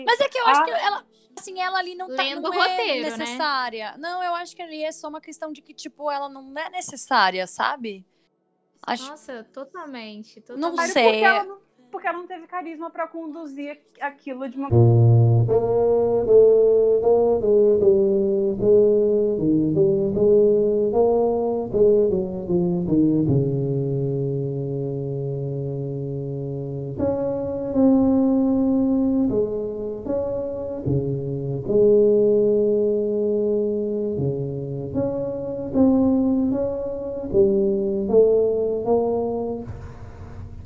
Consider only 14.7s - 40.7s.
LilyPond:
\new Staff \with { instrumentName = "tuba" } { \time 4/4 \tempo 4 = 77 ais,4 ais4 a4 ais8 gis8 | g4 gis4 dis8 g8 gis4 | ais4 gis8 fis8 f8 dis8 cis4~ | cis2.~ cis8. cis'16~ |
cis'8. c'2 gis4 cis'16~ | cis'8. cis4 gis2~ gis16~ | gis4 cis4 cis'4 c'4 | cis'4 g4 a4 ais4 | }